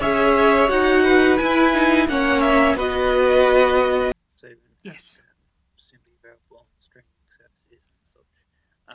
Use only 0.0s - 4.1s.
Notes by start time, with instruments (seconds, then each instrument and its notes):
0.00 cello C#4, viola G#4, violin C#5 E5
0.68 cello D#4, viola F#4, violin F#5
1.03 violin B4
1.37 viola E4, cello E4, violin G#5
1.73 viola D#4
2.08 cello A#3, viola C#4, violin C#5 F#5
2.40 violin E5
2.75 cello B3, viola F#4, violin B4 D#5